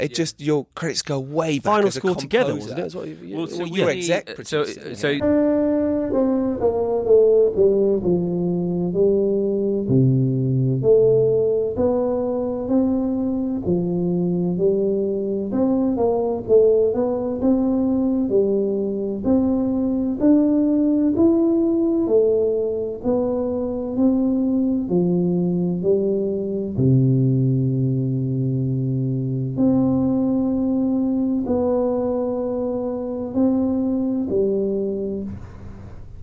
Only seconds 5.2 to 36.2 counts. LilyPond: \new Staff \with { instrumentName = "tuba" } { \time 4/4 \tempo 4 = 64 d'4 c'8 ais8 a8 g8 f4 | g4 c4 a4 b4 | c'4 f4 g4 c'8 ais8 | a8 b8 c'4 g4 c'4 |
d'4 e'4 a4 b4 | c'4 f4 g4 c4~ | c2 c'2 | b2 c'4 g4 | }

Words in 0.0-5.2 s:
It just your credits go way back. Final as a score together, wasn't it? That's what you- Well, you- so you were we- exec uh, So, producer, so.